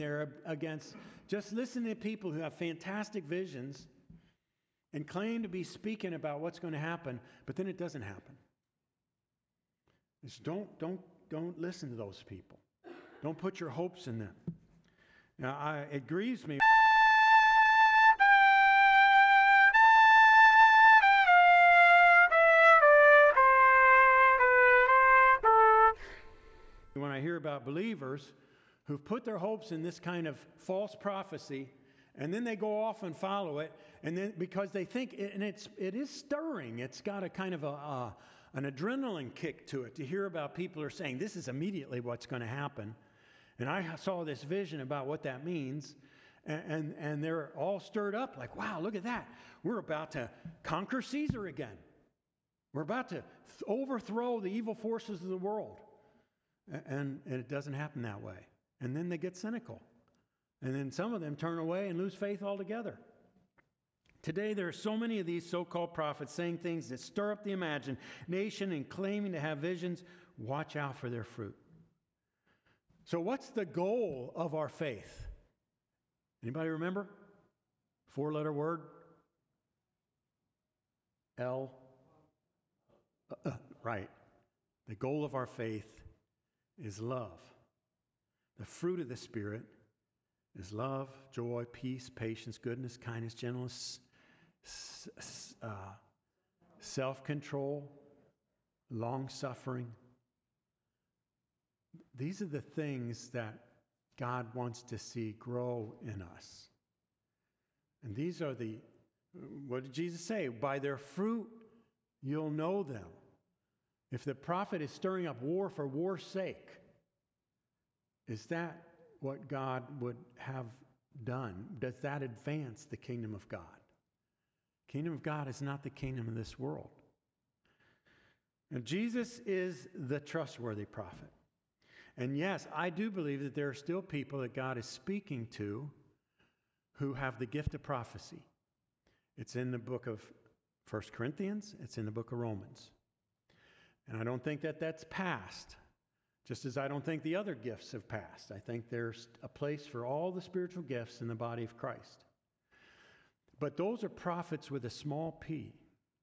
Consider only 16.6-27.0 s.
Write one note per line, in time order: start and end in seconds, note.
16.60 18.15 A5
18.18 19.73 G5
19.73 21.01 A5
21.01 21.26 G5
21.26 22.29 F5
22.30 22.80 E5
22.80 23.32 D5
23.35 24.38 C5
24.38 24.87 B4
24.87 25.38 C5
25.43 25.95 A4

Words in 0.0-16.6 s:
there against just listening to people who have fantastic visions and claim to be speaking about what's going to happen, but then it doesn't happen. Don't, don't, don't listen to those people. Don't put your hopes in them. Now, I, it grieves me